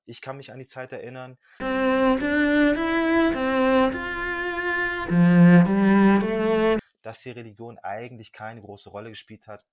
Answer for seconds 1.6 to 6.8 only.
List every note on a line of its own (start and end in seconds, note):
1.60 2.18 C4
2.20 2.75 D4
2.75 3.33 E4
3.34 3.91 C4
3.92 5.07 F4
5.09 5.65 F3
5.65 6.20 G3
6.20 6.78 A3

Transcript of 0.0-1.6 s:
Ich kann mich an die Zeit erinnern,